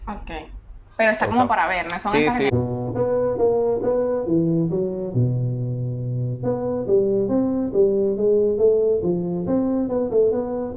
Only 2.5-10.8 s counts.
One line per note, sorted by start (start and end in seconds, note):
2.51 2.94 B2
2.95 3.37 B3
3.37 3.81 A#3
3.83 4.26 B3
4.26 4.70 E3
4.70 5.13 F#3
5.13 6.43 B2
6.43 6.86 B3
6.87 7.28 G3
7.28 7.72 C4
7.73 8.16 G3
8.16 8.58 G#3
8.58 9.01 A3
9.02 9.46 F3
9.46 9.88 C4
9.88 10.10 B3
10.10 10.31 A3
10.31 10.75 B3